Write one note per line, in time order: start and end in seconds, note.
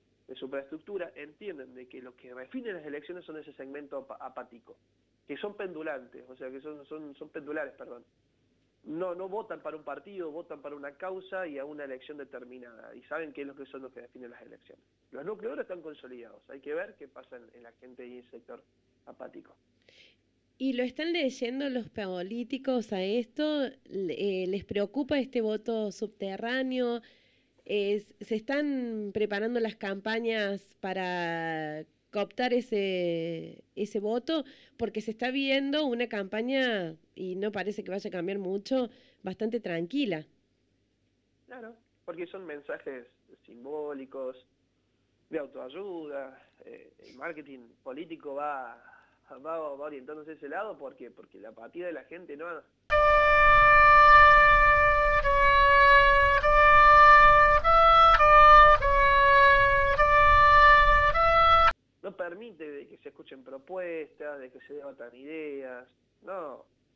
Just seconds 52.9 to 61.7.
52.90 55.23 D5
55.23 56.40 C#5
56.42 57.60 D5
57.63 58.18 E5
58.18 58.77 D5
58.80 59.97 C#5
59.97 61.13 D5
61.13 61.71 E5